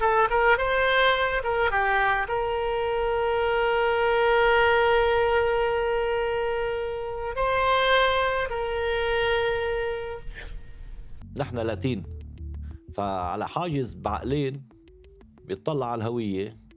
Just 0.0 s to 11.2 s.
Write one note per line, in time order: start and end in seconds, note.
0.00 0.28 A4
0.30 0.57 A#4
0.57 1.42 C5
1.43 1.70 A#4
1.70 2.27 G4
2.28 7.35 A#4
7.35 8.49 C5
8.49 10.19 A#4